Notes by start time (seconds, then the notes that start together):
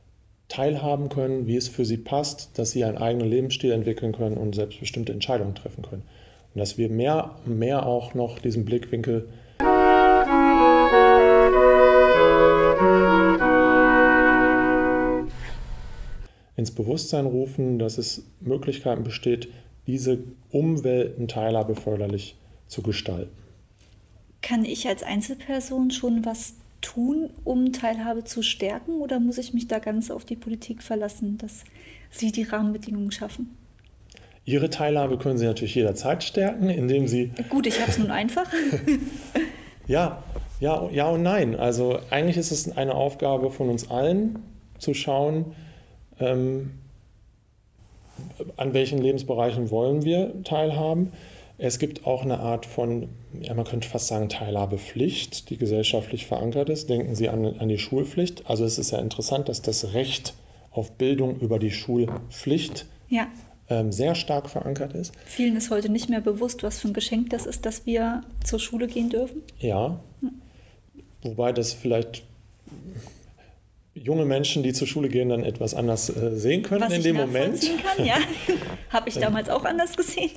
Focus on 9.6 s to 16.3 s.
9.60 D#4 F#4 A#4 F#5
10.24 C#4 E4 C#5 G#5
10.56 B3
10.89 A#3 F#4 F#5
11.18 E5
11.51 B3 B4 D#5
12.12 E3 G#4 C#5
12.76 F#3 F#4 A#4
13.07 E4
13.38 B2 D#4 F#4 B4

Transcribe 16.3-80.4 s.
ins Bewusstsein rufen, dass es Möglichkeiten besteht, diese Umwelten teilhabeförderlich zu gestalten. Kann ich als Einzelperson schon was tun, um Teilhabe zu stärken oder muss ich mich da ganz auf die Politik verlassen, dass sie die Rahmenbedingungen schaffen? Ihre Teilhabe können Sie natürlich jederzeit stärken, indem Sie. Gut, ich habe es nun einfach. ja, ja, ja und nein. Also eigentlich ist es eine Aufgabe von uns allen, zu schauen, ähm, an welchen Lebensbereichen wollen wir teilhaben. Es gibt auch eine Art von, ja, man könnte fast sagen, Teilhabepflicht, die gesellschaftlich verankert ist. Denken Sie an, an die Schulpflicht. Also es ist ja interessant, dass das Recht auf Bildung über die Schulpflicht ja. Ähm, sehr stark verankert ist. Vielen ist heute nicht mehr bewusst, was für ein Geschenk das ist, dass wir zur Schule gehen dürfen. Ja. Hm. Wobei das vielleicht junge Menschen, die zur Schule gehen, dann etwas anders äh, sehen können was in dem Moment. Kann, ja. Habe ich damals auch anders gesehen.